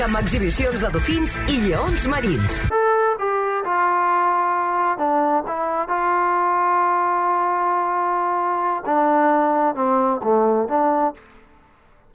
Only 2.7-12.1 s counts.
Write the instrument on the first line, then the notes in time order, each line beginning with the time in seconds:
trombone
2.70 A4
3.18 G4
3.64 F4
4.98 D4
5.47 E4
5.88 F4
8.85 D4
9.75 C4
10.23 A3
10.68 D4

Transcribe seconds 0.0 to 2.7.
amb exhibicions de dofins i lleons marins.